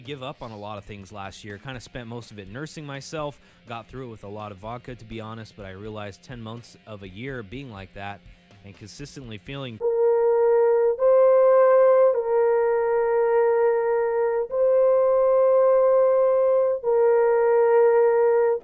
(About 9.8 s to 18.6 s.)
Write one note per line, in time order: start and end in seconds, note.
9.80 10.98 A#4
10.98 12.14 C5
12.14 14.49 A#4
14.50 16.83 C5
16.83 18.59 A#4